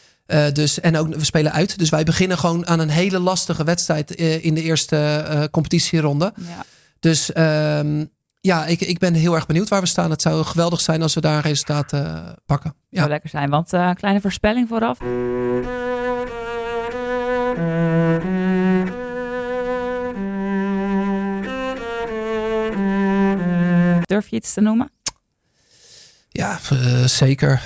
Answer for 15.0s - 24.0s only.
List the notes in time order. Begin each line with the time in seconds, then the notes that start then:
15.01 B2
15.63 B3
16.27 A#3
16.91 B3
17.56 E3
18.23 F#3
18.88 B3
20.14 G3
21.45 C4
21.77 A#3
22.08 A3
22.74 G3
23.37 F3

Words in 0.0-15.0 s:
Eh, dus, en ook, we spelen uit. Dus wij beginnen gewoon aan een hele lastige wedstrijd eh, in de eerste competitieronde. ja. Dus ehm, ja, ik, ik ben heel erg benieuwd waar we staan. Het zou geweldig zijn als we daar een resultaat eh, pakken. Zou Ja, lekker zijn. Want eh, kleine voorspelling vooraf.